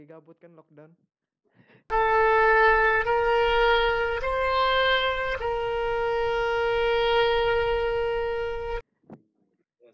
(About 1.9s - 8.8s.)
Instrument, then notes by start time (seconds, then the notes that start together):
oboe
1.90 A4
3.05 A#4
4.22 C5
5.39 A#4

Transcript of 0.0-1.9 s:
gabut kan lockdown.